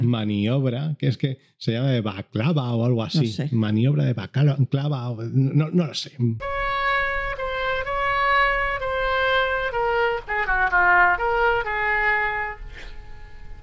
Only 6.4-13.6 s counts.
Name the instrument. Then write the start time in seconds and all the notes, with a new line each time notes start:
oboe
6.40 C#5
7.37 C5
7.84 C#5
8.80 C5
9.72 A#4
10.27 G#4
10.46 F#4
10.70 F4
11.18 A#4
11.64 G#4